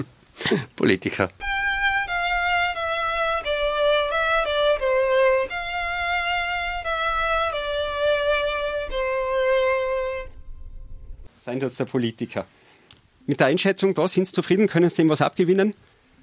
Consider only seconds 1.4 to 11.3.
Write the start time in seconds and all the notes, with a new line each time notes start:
1.40 G5
2.07 F5
2.75 E5
3.44 D5
4.11 E5
4.45 D5
4.79 C5
5.49 F5
6.84 E5
7.52 D5
8.90 C5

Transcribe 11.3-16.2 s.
Seien das der Politiker. Mit der Einschätzung da, sind Sie zufrieden? Können Sie dem was abgewinnen?